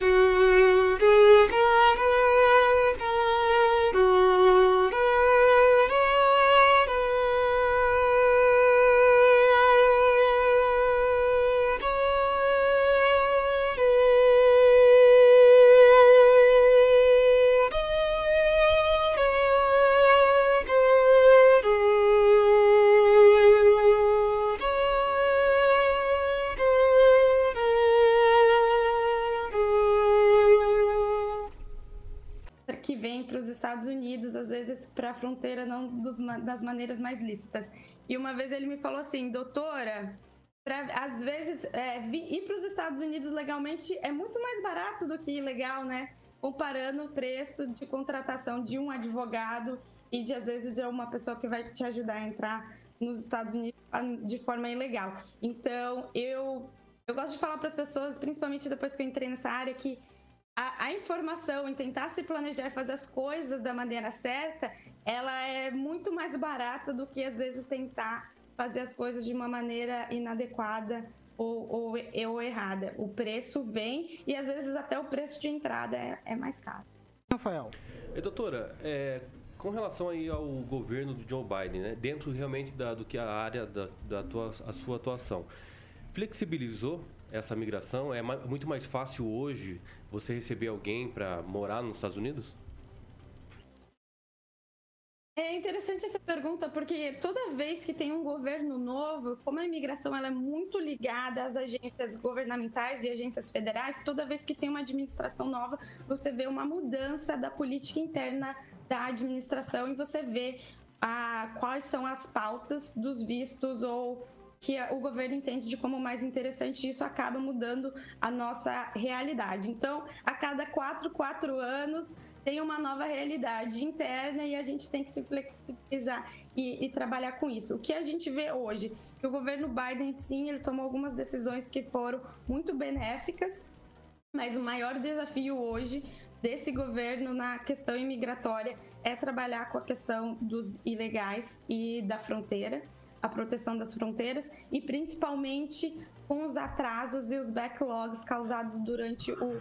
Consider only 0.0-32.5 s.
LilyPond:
\new Staff \with { instrumentName = "violin" } { \time 4/4 \tempo 4 = 61 fis'4 gis'8 ais'8 b'4 ais'4 | fis'4 b'4 cis''4 b'4~ | b'1 | cis''2 b'2~ |
b'2 dis''4. cis''8~ | cis''4 c''4 gis'2~ | gis'4 cis''2 c''4 | ais'2 gis'2 | }